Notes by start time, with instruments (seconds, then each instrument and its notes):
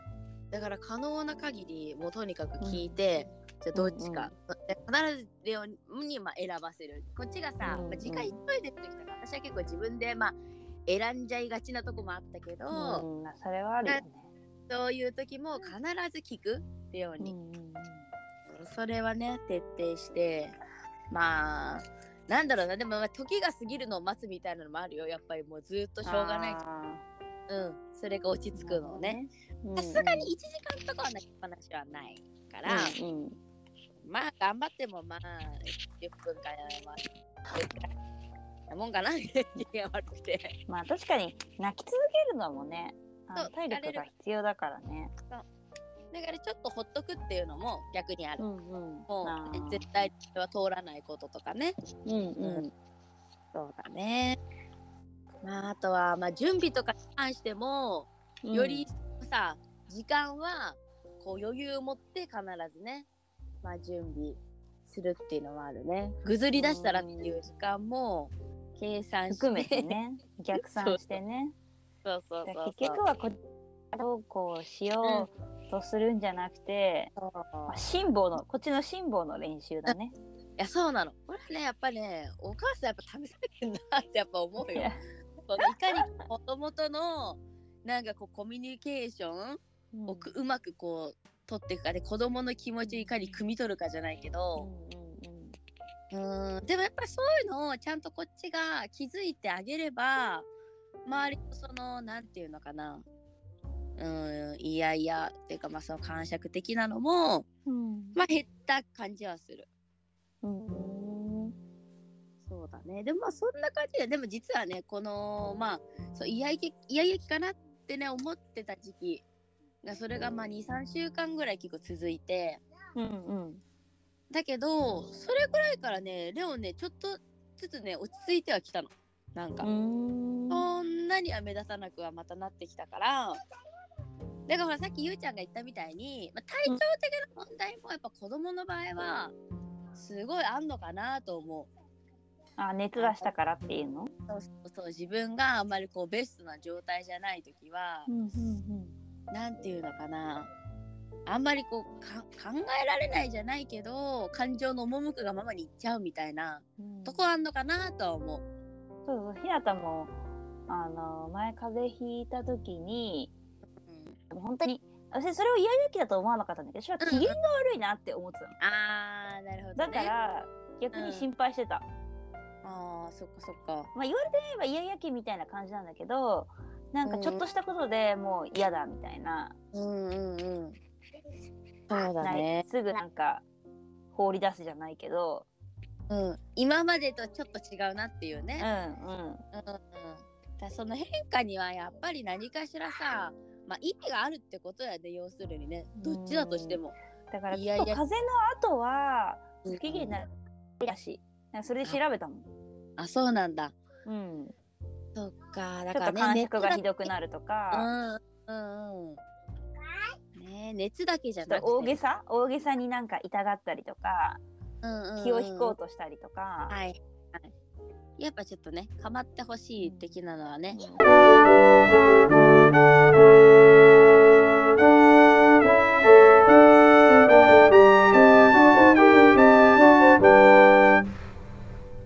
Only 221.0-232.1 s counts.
221.00 tuba B3, trombone D4, horn F#4, trumpet D5
221.24 tuba A3
221.44 tuba G3, horn B4, trumpet E5
221.88 tuba A3, trombone C#4, horn A4
222.06 horn G4
222.27 tuba D3, trombone A3, horn F#4, trumpet D5
222.71 trombone D4, horn A4, trumpet F#5
223.12 tuba A3, trombone C#4, trumpet E5
224.77 tuba D4, trombone D4, trumpet F#5
225.60 tuba C#4, trombone E4, trumpet E5
226.03 tuba A3, trombone A4, horn C#5
226.44 tuba D4, horn D5, trumpet F#5
227.08 tuba C4
227.27 tuba A#3, trombone D4, trumpet G5
227.49 tuba A3
227.69 tuba G3, trombone G4, trumpet A#5
228.12 tuba C4, horn D#5, trumpet A5
228.53 tuba D4, trombone F#4, horn D5
228.75 tuba D#4, horn C5
228.95 trombone G4, horn A#4, trumpet G5
229.13 tuba D4
229.35 tuba C4, horn D#5, trumpet A5
229.76 tuba D4, trombone F#4, horn D5
229.99 horn C5
230.19 tuba G3, trombone D4, horn B4, trumpet G5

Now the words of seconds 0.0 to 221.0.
だから可能な限りもうとにかく聞いて、じゃあどっちか、で必ずレオンにまあ選ばせる。こっちがさ、うんうん。まあ時間急いでる時とか私は結構自分でまあ選んじゃいがちなとこもあったけど、うんそれはあるよね。そういう時も必ず聞くレオンに、うんうんうん。それはね徹底して。まあなんだろうな。でもまあ時が過ぎるのを待つみたいなのもあるよ。やっぱりもうずっとしょうがない。あうんそれが落ち着くのをね。ーさすがに1時間とかは泣きっぱなしはない から、うんうん。まあ頑張ってもまあ 10分間やまあ なもんかな。気が悪くてまあ確かに泣き続けるのもねあのそう体力が必要だからね。だからちょっとほっとくっていうのも逆にある、んうん。もあー。う絶対は通らないこととかね。うん。うん。そうだね。まああとはまあ準備とかに関してもうん。よりさ、時間はこう余裕を持って必ずね、まあ、準備するっていうのもあるね。ぐずり出したらっていう時間も計算。含めてね逆算してね。そうそうそうそう。結局はこどうこうしようとするんじゃなくて、そうまあ、辛抱のこっちの辛抱の練習だね。いやそうなの。これねやっぱねお母さんやっぱ試されてんなってやっぱ思うよ。このいかに子供とのなんかこうコミュニケーションをくうまくこう取っていくかで子供の気持ちをいかに汲み取るかじゃないけうど、うんうん。でもやっぱりそういうのをちゃんとこっちが気づいてあげれば周りのそのなんていうのかな。うんいやいやっていうかまあその感触的なのもうん。まあ減った感じはする。うん。そうだね。でもまあそんな感じででも実はねこのまあそうイヤイヤイヤイヤ期かなってね思ってた時期 がそれがまあ23週間ぐらい結構続いて うんうんだけどそれぐらいからねレオンねちょっとずつね落ち着いてはきたの。なんか、うん。そんなには目立たなくはまたなってきたから。だからほらさっきゆうちゃんが言ったみたいに、まあ、体調的な問題もやっぱ子供の場合はすごいあんのかなと思う。あ熱出したからっていうの？そうそうそう。自分があんまりこうベストな状態じゃない時は、んうん。なんていうのかなあんまりこうか考えられないじゃないけど感情の赴くがままにいっちゃうみたいなうんとこあんのかなとは思う。そうそうひなたもあの前風邪ひいた時にうん、本当に私それを嫌々気だと思わなかったんだけど私は機嫌が悪いなって思ってたの、あーなるほど、ね。だから逆に心配してた、あーそっかそっか。まあ言われてみれば嫌々気みたいな感じなんだけどなんかちょっとしたことでもう嫌だみたいな、うんうんうん。そうだね。すぐなんか放り出すじゃないけど。うん、今までとちょっと違うなっていううんね。うん。うんうん、だその変化にはやっぱり何かしらさ、まあ、意味があるってことやで要するにね。どっちだとしても。だからいやいや。きっと風邪の後はうん不機嫌になるらしい。なんかそれで調べたもん、あそうなんだ。うん、そっか。だちょっとからね感触がひどくなるとか、うんうんうん。ね。え熱だけじゃなくて。と大げさ？大げさになんか痛がったりとかうんうんうん。気を引こうとしたりとか、はい、はい。やっぱちょっとね構ってほしい的なのはね、うん。